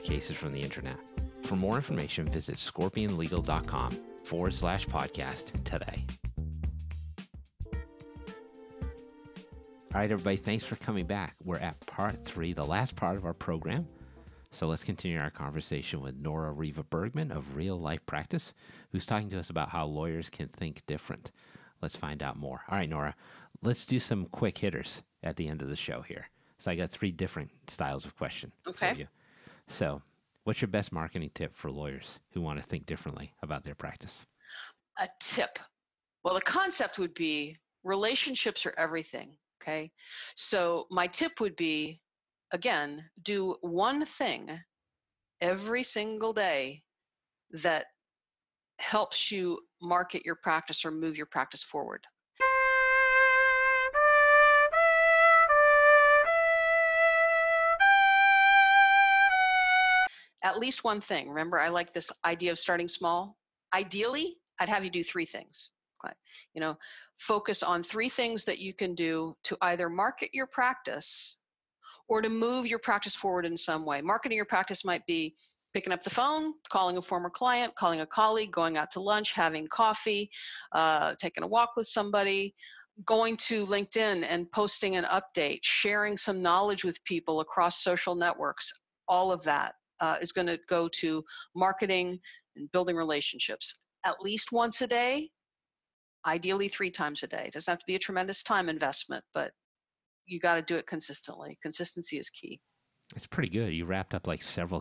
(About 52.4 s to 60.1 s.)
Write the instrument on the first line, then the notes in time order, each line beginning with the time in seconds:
trumpet
52.40 C5
53.93 D5
54.71 E5
55.48 D5
56.25 E5
57.79 G5
59.30 F#5